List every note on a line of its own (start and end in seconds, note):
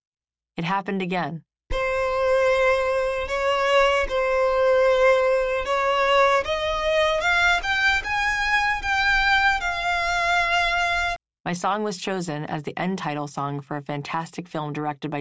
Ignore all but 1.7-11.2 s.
1.71 3.28 C5
3.28 4.06 C#5
4.09 5.65 C5
5.65 6.44 C#5
6.44 7.20 D#5
7.20 7.60 F5
7.62 8.02 G5
8.04 8.82 G#5
8.82 9.60 G5
9.60 11.16 F5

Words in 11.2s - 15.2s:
My song was chosen as the end title song for a fantastic film directed by